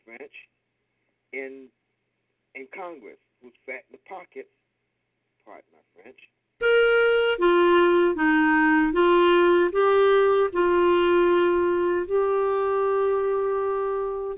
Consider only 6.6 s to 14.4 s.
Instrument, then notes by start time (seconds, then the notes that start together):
clarinet
6.61 A#4
7.38 F4
8.15 D#4
8.92 F4
9.72 G4
10.52 F4
12.06 G4